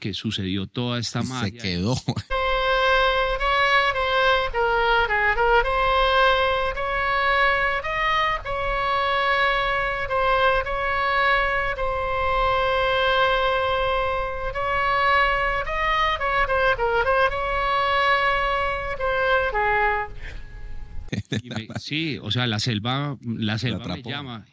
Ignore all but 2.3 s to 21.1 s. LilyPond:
\new Staff \with { instrumentName = "oboe" } { \time 4/4 \tempo 4 = 108 c''2 cis''4 c''4 | ais'4 gis'8 ais'8 c''2 | cis''2 dis''4 cis''4~ | cis''2 c''4 cis''4~ |
cis''4 c''2.~ | c''2 cis''2 | dis''4 cis''8 c''8 ais'8 c''8 cis''4~ | cis''2 c''4 gis'4 | }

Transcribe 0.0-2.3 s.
que sucedió toda esta Se magia. quedó.